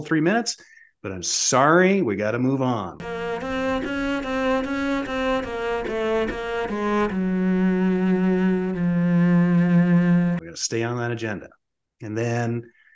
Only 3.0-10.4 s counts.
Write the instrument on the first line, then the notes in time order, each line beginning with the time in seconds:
cello
3.00 A#3
3.41 C4
3.84 C#4
4.23 C4
4.64 C#4
5.05 C4
5.43 A#3
5.87 A3
6.30 A#3
6.68 G#3
7.09 F#3
8.74 F3